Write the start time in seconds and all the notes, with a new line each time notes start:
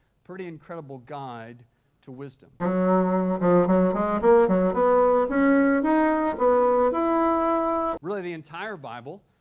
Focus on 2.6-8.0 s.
2.60 F#3
3.40 F3
3.67 F#3
3.93 G#3
4.21 A#3
4.47 F#3
4.73 B3
5.29 C#4
5.82 D#4
6.37 B3
6.91 E4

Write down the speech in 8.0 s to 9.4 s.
Really, the entire Bible